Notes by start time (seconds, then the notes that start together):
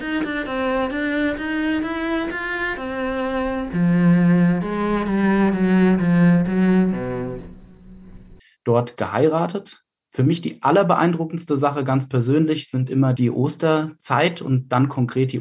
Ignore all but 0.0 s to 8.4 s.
0.00 D#4
0.24 D4
0.46 C4
0.90 D4
1.37 D#4
1.82 E4
2.30 F4
2.77 C4
3.72 F3
4.62 G#3
5.06 G3
5.52 F#3
5.99 F3
6.46 F#3
6.92 B2